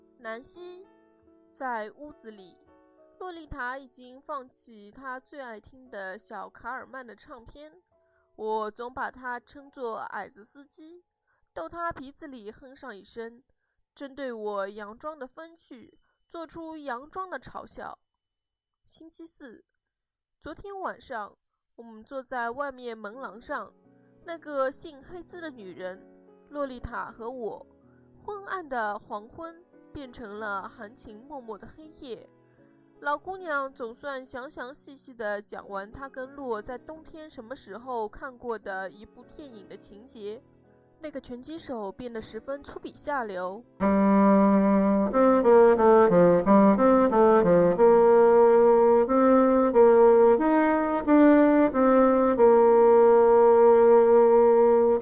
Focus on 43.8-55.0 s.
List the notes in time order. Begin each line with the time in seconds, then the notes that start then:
43.80 G3
45.12 C4
45.43 A#3
45.77 A3
46.09 F3
46.45 G3
46.76 C4
47.10 A3
47.43 F3
47.76 A#3
49.07 C4
49.72 A#3
50.38 D#4
51.05 D4
51.73 C4
52.36 A#3